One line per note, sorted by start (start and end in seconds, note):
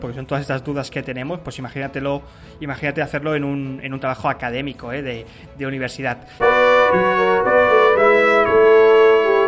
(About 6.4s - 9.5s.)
6.40 6.90 B3
6.40 7.93 F#4
6.40 7.17 B4
6.40 6.91 D5
6.91 7.44 F#3
6.91 7.43 C#5
7.17 7.42 A#4
7.42 7.68 B3
7.42 8.46 B4
7.42 7.96 D5
7.68 7.94 A3
7.95 8.47 G#3
7.95 9.48 E4
7.95 8.45 E5
8.45 9.48 A3
8.45 9.24 A4
8.45 9.48 C#5
9.24 9.48 G4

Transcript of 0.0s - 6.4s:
porque son todas estas dudas que tenemos, pues imagínatelo, imagínate hacerlo en un, en un trabajo académico ¿eh? de, de, universidad.